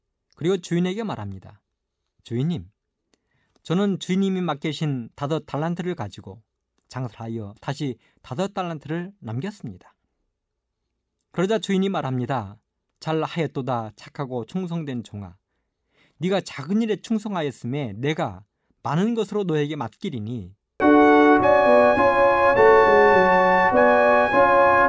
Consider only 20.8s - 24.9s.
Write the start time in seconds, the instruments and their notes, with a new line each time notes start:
20.80 tuba D4, trombone F#4, horn A4, trumpet F#5
21.39 tuba C#4, horn D5, trumpet G#5
21.65 tuba B3
21.96 tuba C#4, trombone F4, horn C#5
22.55 tuba A3, trombone F#4, trumpet A5
22.85 tuba G#3
23.12 tuba F#3
23.71 tuba B3, horn D5, trumpet G#5
24.30 tuba C#4, trombone F4, horn C#5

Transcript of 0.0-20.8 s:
그리고 주인에게 말합니다. 주인님, 저는 주인님이 맡기신 다섯 달란트를 가지고 장사하여 다시 다섯 달란트를 남겼습니다. 그러자 주인이 말합니다. 잘 하였도다 착하고 충성된 종아. 네가 작은 일에 충성하였음에 내가 많은 것으로 너에게 맡기리니